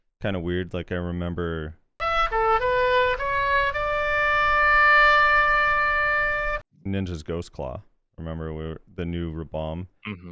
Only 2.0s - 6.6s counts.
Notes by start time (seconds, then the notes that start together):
2.00 E5
2.31 A4
2.59 B4
3.18 C#5
3.73 D5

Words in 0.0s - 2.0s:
kind of weird. Like I remember